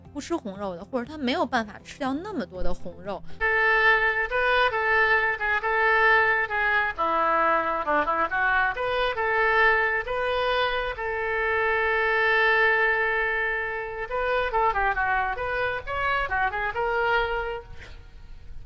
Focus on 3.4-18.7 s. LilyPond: \new Staff \with { instrumentName = "oboe" } { \time 4/4 \tempo 4 = 135 a'2 b'4 a'4~ | a'8 gis'8 a'2 gis'4 | e'2 d'8 e'8 fis'4 | b'4 a'2 b'4~ |
b'4 a'2.~ | a'1 | b'4 a'8 g'8 fis'4 b'4 | cis''4 fis'8 gis'8 ais'2 | }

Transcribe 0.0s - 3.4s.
不吃红肉的，或者他没有办法吃掉那么多的红肉，